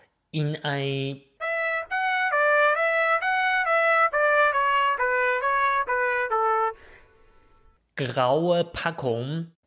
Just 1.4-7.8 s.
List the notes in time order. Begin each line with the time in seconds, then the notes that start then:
1.40 E5
1.90 F#5
2.31 D5
2.75 E5
3.21 F#5
3.65 E5
4.12 D5
4.53 C#5
4.98 B4
5.41 C#5
5.87 B4
6.30 A4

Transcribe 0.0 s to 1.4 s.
in ein